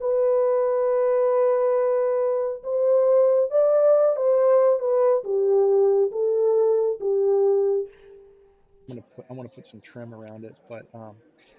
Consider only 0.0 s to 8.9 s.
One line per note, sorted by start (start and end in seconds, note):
0.00 2.63 B4
2.63 3.50 C5
3.50 4.16 D5
4.16 4.79 C5
4.79 5.23 B4
5.23 6.11 G4
6.11 6.99 A4
7.00 7.87 G4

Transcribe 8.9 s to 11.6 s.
gonna put I want to put some trim around it, but um,